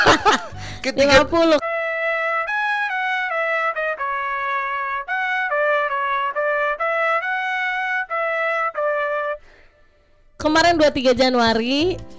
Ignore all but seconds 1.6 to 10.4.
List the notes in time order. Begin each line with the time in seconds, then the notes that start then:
1.60 E5
2.47 G#5
2.89 F#5
3.30 E5
3.74 D#5
3.98 C#5
5.07 F#5
5.50 D5
5.89 C#5
6.34 D5
6.79 E5
7.21 F#5
8.09 E5
8.74 D5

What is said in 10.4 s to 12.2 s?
kemarin 23 Januari